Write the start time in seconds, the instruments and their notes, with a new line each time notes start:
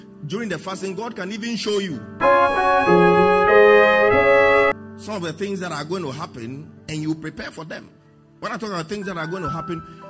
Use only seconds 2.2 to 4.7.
2.20 tuba C#4, trombone F4, horn C#5, trumpet G#5
2.55 trombone F#4
2.86 tuba F3, trombone G#4
3.16 tuba F#3
3.47 tuba G#3, horn C5, trumpet D#5
4.10 tuba C#4, horn C#5, trumpet E5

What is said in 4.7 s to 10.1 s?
some of the things that are going to happen and you prepare for them. When I talk about things that are going to happen,